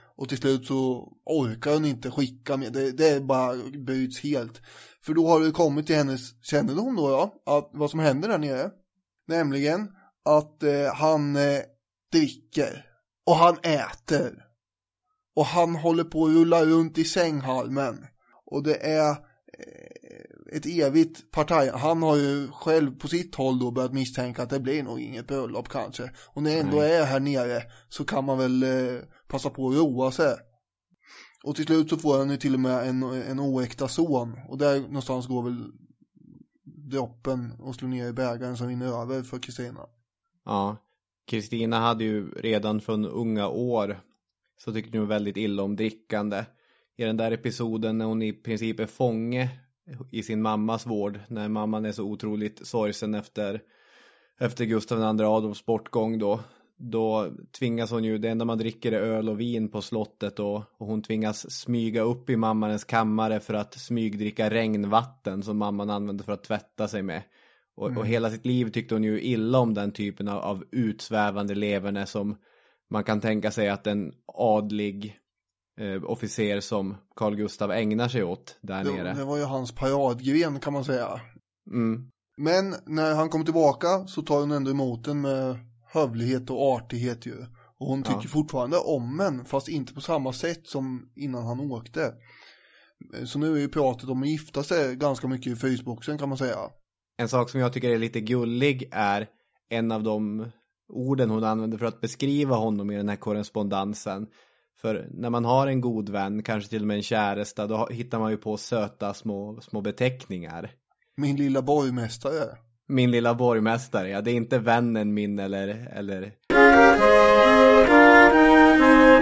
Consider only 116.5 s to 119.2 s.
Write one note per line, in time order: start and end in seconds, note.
116.50 116.95 C#4
116.50 116.73 F4
116.50 116.72 G#4
116.50 116.97 F5
116.72 116.94 G4
116.72 116.95 A#4
116.94 117.42 G#3
116.94 117.85 G#4
116.94 117.85 C5
116.94 117.86 D#5
117.42 117.87 C4
117.85 118.33 D4
117.85 118.30 F4
117.85 118.76 A#4
117.85 118.32 F5
118.30 119.21 D#4
118.30 118.77 D#4
118.30 118.77 G5
118.77 119.21 C4
118.77 119.21 C5
118.77 119.21 G#5